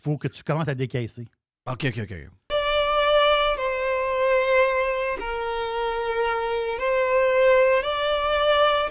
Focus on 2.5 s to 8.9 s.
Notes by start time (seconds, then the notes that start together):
2.50 D5
3.57 C5
5.19 A#4
6.79 C5
7.83 D5